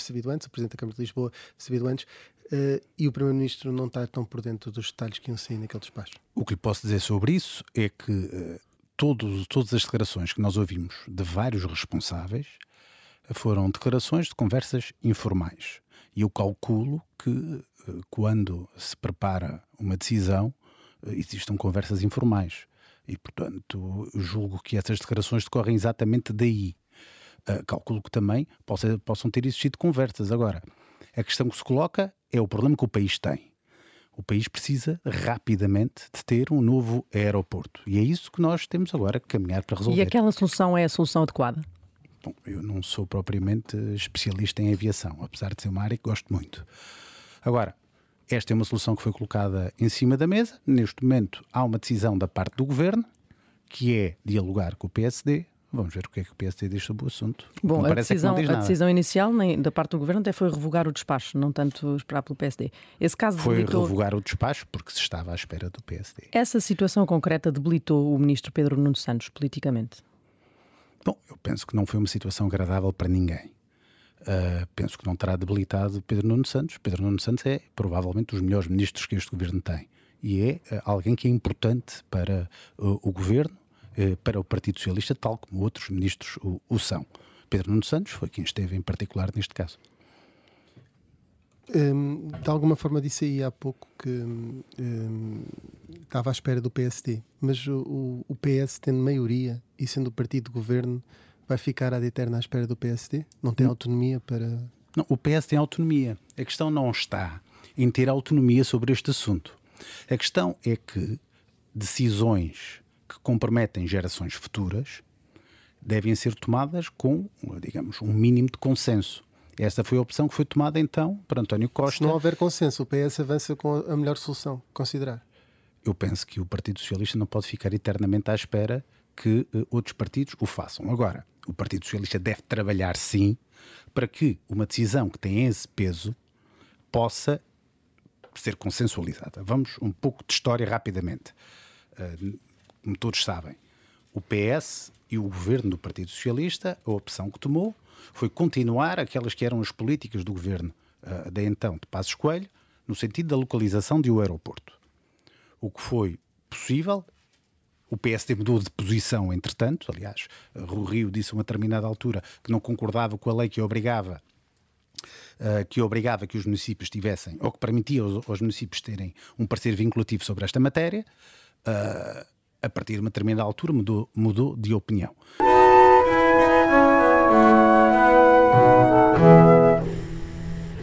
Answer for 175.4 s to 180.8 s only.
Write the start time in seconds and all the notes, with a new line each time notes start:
175.40 D#4 F#4 B4 A5
176.04 E4 G#5
176.38 D#4
176.68 C#4 C#5
176.98 B3
177.29 A3 F#5
177.91 B3 B4
178.53 B2 D#4
178.87 A4
179.17 E3 B3 G#4 E5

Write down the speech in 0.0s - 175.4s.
sabido antes, o Presidente da Câmara de Lisboa ter sabido antes, uh, e o Primeiro-Ministro não está tão por dentro dos detalhes que iam sair naquele despacho. O que lhe posso dizer sobre isso é que todos, todas as declarações que nós ouvimos de vários responsáveis foram declarações de conversas informais. E eu calculo que eh, quando se prepara uma decisão, eh, existam conversas informais. E, portanto, julgo que essas declarações decorrem exatamente daí. Uh, calculo que também possa, possam ter existido conversas. Agora, a questão que se coloca é o problema que o país tem. O país precisa rapidamente de ter um novo aeroporto. E é isso que nós temos agora que caminhar para resolver. E aquela solução é a solução adequada? Bom, eu não sou propriamente especialista em aviação, apesar de ser uma área que gosto muito. Agora, esta é uma solução que foi colocada em cima da mesa. Neste momento há uma decisão da parte do governo, que é dialogar com o PSD. Vamos ver o que é que o PSD diz sobre o assunto. Bom, a decisão, é a decisão inicial nem, da parte do governo até foi revogar o despacho, não tanto esperar pelo PSD. Esse caso foi debilitou... revogar o despacho porque se estava à espera do PSD. Essa situação concreta debilitou o ministro Pedro Nuno Santos politicamente? Bom, eu penso que não foi uma situação agradável para ninguém. Uh, penso que não terá debilitado Pedro Nuno Santos. Pedro Nuno Santos é provavelmente dos melhores ministros que este governo tem e é uh, alguém que é importante para uh, o governo, para o Partido Socialista, tal como outros ministros o, o, são. Pedro Nuno Santos foi quem esteve em particular neste caso. Um, de alguma forma disse aí há pouco que um, estava à espera do PSD, mas o, o PS tendo maioria e sendo o partido de governo vai ficar ad eterna à espera do PSD? Não tem hum. autonomia para. Não, o PS tem autonomia. A questão não está em ter autonomia sobre este assunto. A questão é que decisões que comprometem gerações futuras devem ser tomadas com, digamos, um mínimo de consenso. Esta foi a opção que foi tomada então para António Costa. Se não houver consenso, o PS avança com a melhor solução, considerar. Eu penso que o Partido Socialista não pode ficar eternamente à espera que uh, outros partidos o façam. Agora, o Partido Socialista deve trabalhar sim para que uma decisão que tem esse peso possa ser consensualizada. Vamos um pouco de história rapidamente. Uh, como todos sabem, o PS e o governo do Partido Socialista, a opção que tomou foi continuar aquelas que eram as políticas do governo uh, de então de Passos Coelho, no sentido da localização de um aeroporto. O que foi possível o PSD mudou de posição, entretanto. Aliás, o Rio disse a uma determinada altura que não concordava com a lei que obrigava Uh, que obrigava que os municípios tivessem, ou que permitia aos, aos municípios terem um parecer vinculativo sobre esta matéria, a partir de uma determinada altura mudou, mudou de opinião.